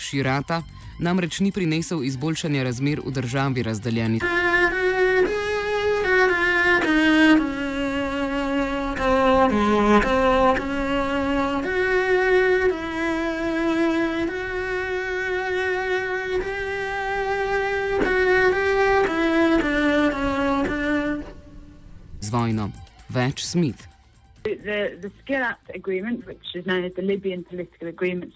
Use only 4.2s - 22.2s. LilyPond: \new Staff \with { instrumentName = "cello" } { \time 4/4 \tempo 4 = 113 f'4 fis'4 gis'4. fis'8 | f'4 dis'4 cis'2~ | cis'4 c'4 gis4 c'4 | cis'2 fis'2 |
e'2. fis'4~ | fis'2. g'4~ | g'2 fis'4 g'4 | e'4 d'4 cis'4 d'4 | }